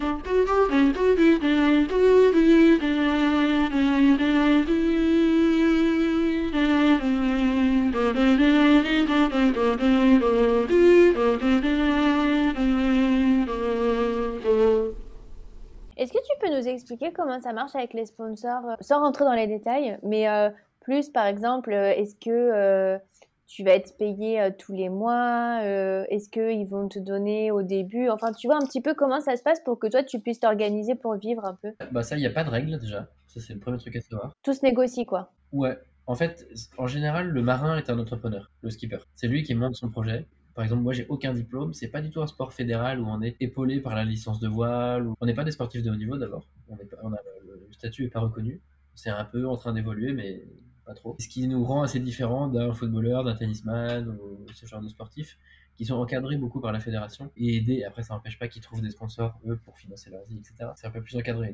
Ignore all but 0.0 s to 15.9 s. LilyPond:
\new Staff \with { instrumentName = "viola" } { \time 4/4 \tempo 4 = 129 d'8 fis'8 g'8 cis'8 fis'8 e'8 d'4 | fis'4 e'4 d'2 | cis'4 d'4 e'2~ | e'2 d'4 c'4~ |
c'4 ais8 c'8 d'4 dis'8 d'8 | c'8 ais8 c'4 ais4 f'4 | ais8 c'8 d'2 c'4~ | c'4 ais2 a4 | }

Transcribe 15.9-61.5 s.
Est-ce que tu peux nous expliquer comment ça marche avec les sponsors, sans rentrer dans les détails, mais plus par exemple, est-ce que tu vas être payé euh, tous les mois euh, Est-ce qu'ils vont te donner au début? Enfin, tu vois un petit peu comment ça se passe pour que toi, tu puisses t'organiser pour vivre un peu Bah ça, il n'y a pas de règle déjà. Ça, c'est le premier truc à savoir. Tout se négocie, quoi. Ouais. En fait, en général, le marin est un entrepreneur, le skipper. C'est lui qui monte son projet. Par exemple, moi, j'ai aucun diplôme. C'est pas du tout un sport fédéral où on est épaulé par la licence de voile. On n'est pas des sportifs de haut niveau d'abord. On, on a, le statut est pas reconnu. C'est un peu en train d'évoluer, mais trop. Ce qui nous rend assez différent d'un footballeur, d'un tennisman ou ce genre de sportifs qui sont encadrés beaucoup par la fédération et aidés. Après, ça n'empêche pas qu'ils trouvent des sponsors, eux, pour financer leur vie, etc. C'est un peu plus encadré.